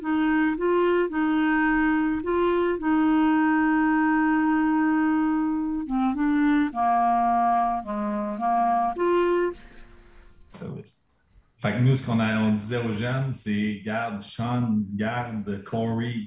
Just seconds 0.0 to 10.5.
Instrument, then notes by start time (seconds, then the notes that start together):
clarinet
0.00 D#4
0.57 F4
1.09 D#4
2.23 F4
2.78 D#4
5.86 C4
6.14 D4
6.72 A#3
7.83 G#3
8.38 A#3
8.96 F4